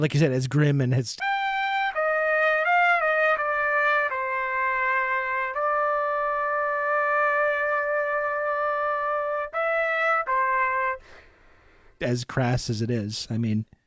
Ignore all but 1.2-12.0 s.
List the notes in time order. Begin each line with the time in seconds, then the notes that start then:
1.20 G5
1.94 D#5
2.65 F5
3.00 D#5
3.37 D5
4.10 C5
5.54 D5
9.53 E5
10.27 C5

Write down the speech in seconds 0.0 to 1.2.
like you said, as grim and as